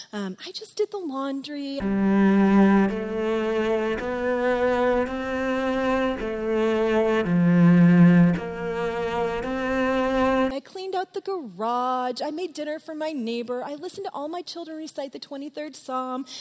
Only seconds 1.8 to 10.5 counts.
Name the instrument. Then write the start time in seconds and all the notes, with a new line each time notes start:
cello
1.80 G3
2.89 A3
3.99 B3
5.07 C4
6.20 A3
7.24 F3
8.37 A#3
9.43 C4